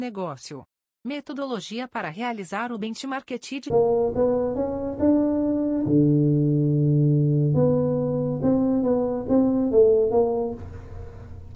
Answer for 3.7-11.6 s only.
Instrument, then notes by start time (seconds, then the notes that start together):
tuba
3.70 A#3
4.15 B3
4.55 C#4
4.99 D4
5.86 D3
7.54 B3
8.42 C4
8.83 B3
9.28 C4
9.71 A3
10.11 A#3